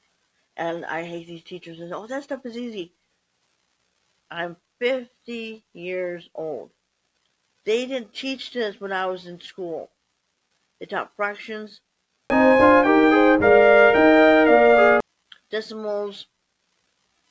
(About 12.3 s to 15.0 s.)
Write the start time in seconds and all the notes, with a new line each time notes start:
12.30 C4 D#4 C5 G#5
12.58 D4 F4
12.83 D#4 G4 A#4 G5
13.10 G#4 C5
13.39 G#3 A#4 D5 F5
13.94 D#4 D#5 G5
14.45 A#3 D5 F5
14.76 G#4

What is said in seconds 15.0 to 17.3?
decimals,